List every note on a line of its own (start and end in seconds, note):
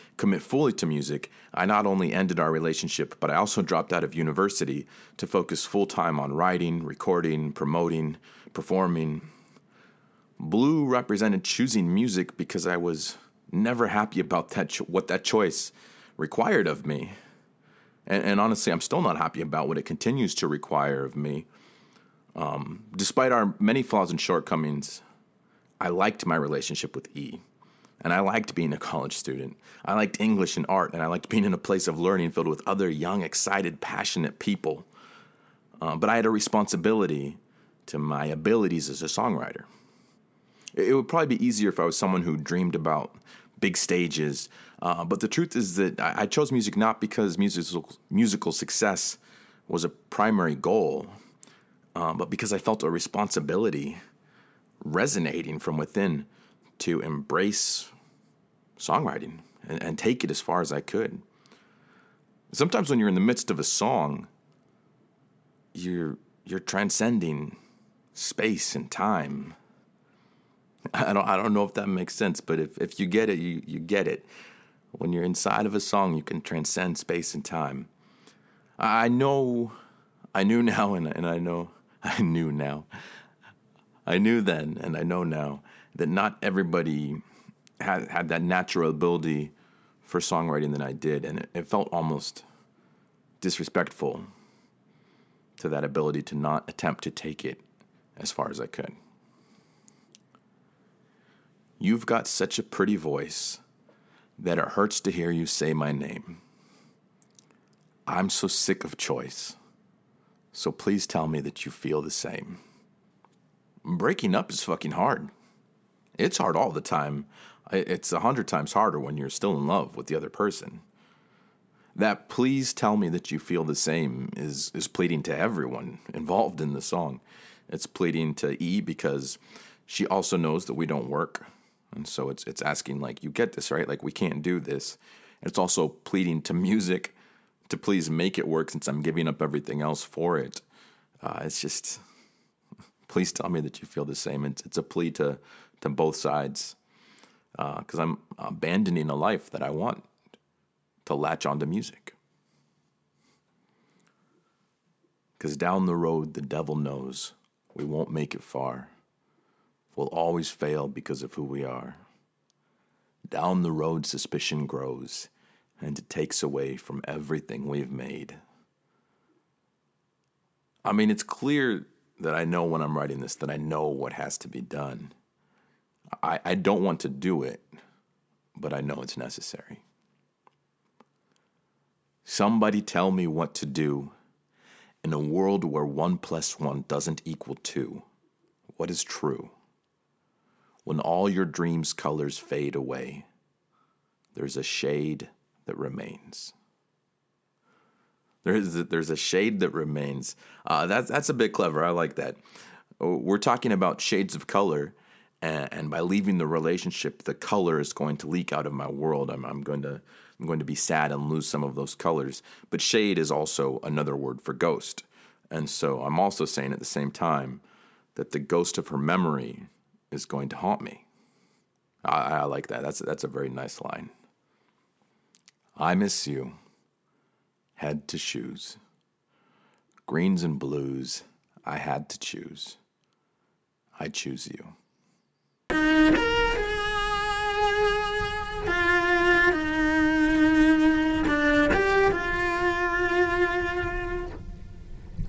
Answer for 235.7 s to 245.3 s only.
235.70 236.13 D#4
236.16 236.56 A#4
236.56 238.66 G#4
238.66 239.52 F4
239.52 241.23 D#4
241.27 241.70 D4
241.73 242.11 G4
242.11 244.26 F4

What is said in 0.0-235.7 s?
commit fully to music, I not only ended our relationship, but I also dropped out of university to focus full time on writing, recording, promoting, performing. Blue represented choosing music because I was never happy about that cho- what that choice required of me. And, and, honestly, I'm still not happy about what it continues to require of me. Um, despite our many flaws and shortcomings, I liked my relationship with E. And I liked being a college student. I liked English and art, and I liked being in a place of learning filled with other young, excited, passionate people. Uh, but I had a responsibility to my abilities as a songwriter. It would probably be easier if I was someone who dreamed about big stages. Uh, but the truth is that I, I chose music not because musical musical success was a primary goal, uh, but because I felt a responsibility resonating from within to embrace songwriting and, and take it as far as I could. Sometimes when you're in the midst of a song, you're you're transcending space and time I don't I don't know if that makes sense, but if, if you get it, you, you get it. When you're inside of a song, you can transcend space and time. I know I knew now and, and I know I knew now. I knew then and I know now that not everybody had had that natural ability for songwriting that I did, and it, it felt almost disrespectful to that ability to not attempt to take it as far as I could. You've got such a pretty voice that it hurts to hear you say my name. I'm so sick of choice, so please tell me that you feel the same. Breaking up is fucking hard. It's hard all the time. It's a hundred times harder when you're still in love with the other person. That please tell me that you feel the same is, is pleading to everyone involved in the song. It's pleading to E because she also knows that we don't work and so it's it's asking like you get this right? Like we can't do this. And it's also pleading to music to please make it work since i'm giving up everything else for it. Uh, it's just please tell me that you feel the same. It's, it's a plea to to both sides because uh, i'm abandoning a life that i want to latch onto music. Because down the road the devil knows we won't make it far will always fail because of who we are. Down the road, suspicion grows, and it takes away from everything we've made. I mean, it's clear that I know when I'm writing this that I know what has to be done. I, I don't want to do it, but I know it's necessary. Somebody tell me what to do in a world where one plus one doesn't equal two. What is true? When all your dreams' colors fade away, there's a shade that remains. There's a, there's a shade that remains. Uh, that's that's a bit clever. I like that. We're talking about shades of color, and, and, by leaving the relationship, the color is going to leak out of my world. I'm, I'm going to I'm going to be sad and lose some of those colors. But shade is also another word for ghost, and so I'm also saying at the same time that the ghost of her memory is going to haunt me. I, I like that. That's that's a very nice line. I miss you, head to shoes. Greens and blues, I had to choose. I choose you.